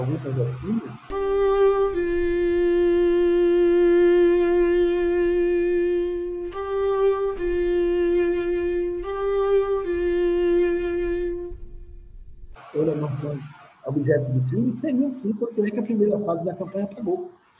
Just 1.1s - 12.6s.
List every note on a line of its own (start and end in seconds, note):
1.10 1.93 G4
1.93 6.52 F4
6.52 7.35 G4
7.37 9.03 F4
9.03 9.84 G4
9.84 11.51 F4